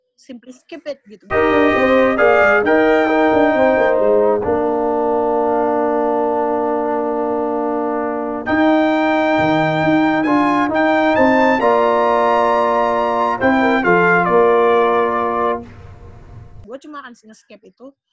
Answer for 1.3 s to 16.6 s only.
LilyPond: <<
  \new Staff \with { instrumentName = "trumpet" } { \time 4/4 \tempo 4 = 134 dis''2 f''4 g''4~ | g''2 f''2~ | f''1~ | f''1 |
g''1 | gis''4 g''4 a''4 ais''4~ | ais''2. g''4 | f''4 d''2. | }
  \new Staff \with { instrumentName = "horn" } { \time 4/4 ais'4 c''4 d''4 dis''4 | ais'4 c''2 ais'4~ | ais'1~ | ais'1~ |
ais'1~ | ais'2 c''4 d''4~ | d''2. c''8 ais'8 | a'4 ais'2. | }
  \new Staff \with { instrumentName = "trombone" } { \time 4/4 g'2 gis'4 ais'4 | dis'2. d'4~ | d'1~ | d'1 |
dis'1 | f'4 dis'2 f'4~ | f'2. e'4 | f'1 | }
  \new Staff \with { instrumentName = "tuba" } { \time 4/4 dis'8 d'8 c'4 ais8 gis8 dis'4~ | dis'8 d'8 c'8 ais8 gis4 ais4~ | ais1~ | ais1 |
dis'2 dis4 dis'4 | d'4 dis'4 c'4 ais4~ | ais2. c'4 | f4 ais2. | }
>>